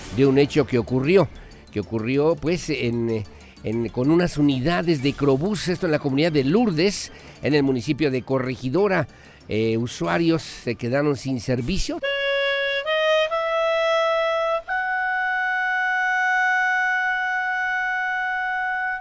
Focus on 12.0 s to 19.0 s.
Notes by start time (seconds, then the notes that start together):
12.02 C#5
12.85 D#5
13.29 E5
14.67 F#5